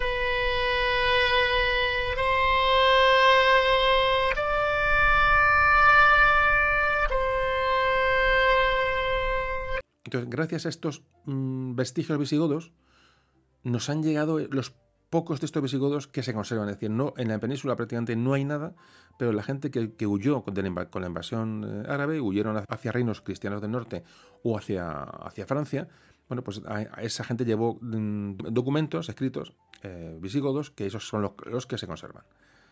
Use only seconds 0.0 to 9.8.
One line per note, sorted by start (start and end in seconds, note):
0.00 2.16 B4
2.16 4.34 C5
4.35 7.08 D5
7.10 9.81 C5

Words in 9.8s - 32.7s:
Entonces, gracias a estos mm, vestigios visigodos, nos han llegado los pocos textos visigodos que se conservan. Es decir, no, en la península prácticamente no hay nada, pero la gente que, huyó con la, invasión eh, árabe, huyeron hacia reinos cristianos del norte o hacia, Francia, bueno, pues a, esa gente llevó mm, documentos escritos eh, visigodos, que esos son los, que se conservan.